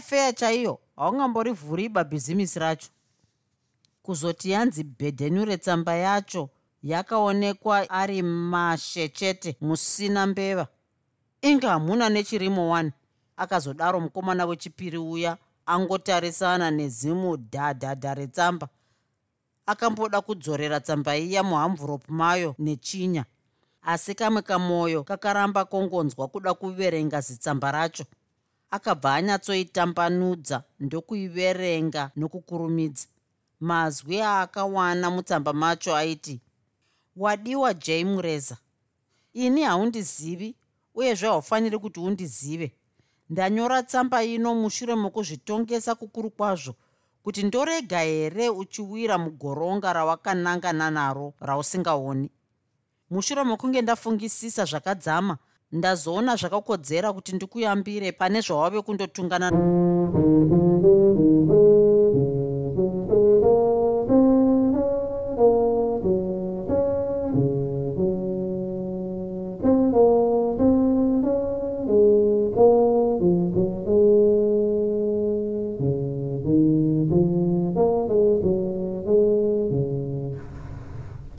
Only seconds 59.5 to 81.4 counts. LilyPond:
\new Staff \with { instrumentName = "tuba" } { \time 4/4 \tempo 4 = 92 f4 dis8 f8 g8 dis8 gis4 | cis4 fis8 gis8 ais4 c'4 | cis'4 ais4 fis4 cis'4 | cis4 fis2~ fis8 c'8 |
ais4 c'4 cis'4 gis4 | ais4 f8 fis8 gis2~ | gis4 cis4 dis4 f4 | ais8 gis8 fis4 gis4 cis4 | }